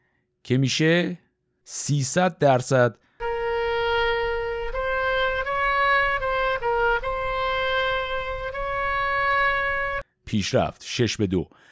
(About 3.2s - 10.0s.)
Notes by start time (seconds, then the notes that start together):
3.20 A#4
4.73 C5
5.44 C#5
6.20 C5
6.61 A#4
7.02 C5
8.52 C#5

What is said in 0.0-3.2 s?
که میشه 300 درصد